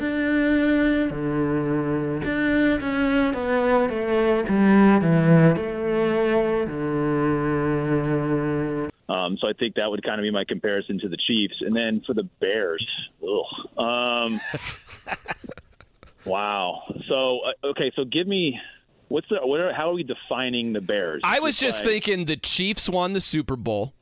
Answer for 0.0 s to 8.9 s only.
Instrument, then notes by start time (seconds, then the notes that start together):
cello
0.00 D4
1.10 D3
2.24 D4
2.80 C#4
3.33 B3
3.89 A3
4.48 G3
5.01 E3
5.56 A3
6.67 D3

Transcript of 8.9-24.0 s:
Um, so I think that would kind of be my comparison to the Chiefs. And then for the Bears, ugh, um, wow. So uh, okay, so give me what's the what are, how are we defining the Bears? I was just like, thinking the Chiefs won the Super Bowl.